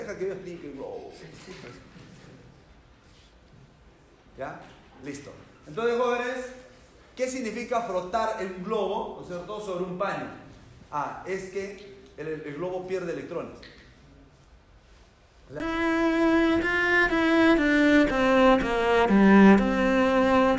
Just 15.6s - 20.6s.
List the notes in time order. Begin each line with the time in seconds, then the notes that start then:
15.60 E4
16.61 F4
17.09 E4
17.57 D4
18.10 C4
18.61 A#3
19.09 G3
19.58 C4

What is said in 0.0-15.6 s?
deja que explique el globo. ¿Ya? Listo. Entonces, jóvenes, ¿qué significa frotar el globo, ¿no es cierto?, sobre un paño? Ah, es que el, el globo pierde electrones. Le